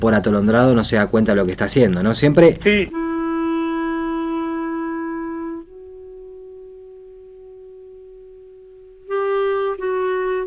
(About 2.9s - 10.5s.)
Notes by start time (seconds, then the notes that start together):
2.90 E4
5.62 F#4
9.07 G4
9.78 F#4